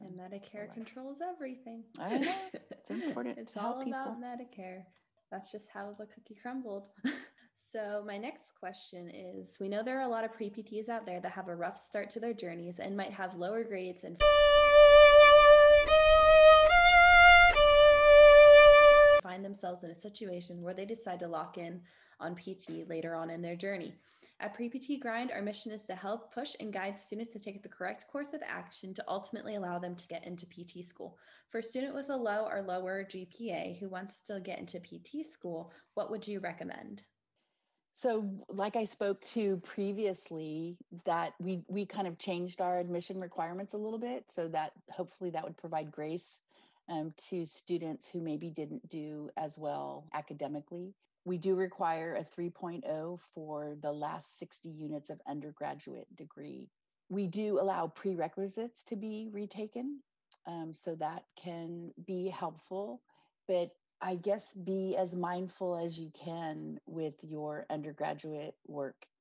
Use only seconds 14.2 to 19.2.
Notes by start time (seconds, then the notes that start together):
14.20 D5
15.87 D#5
16.68 F5
17.54 D5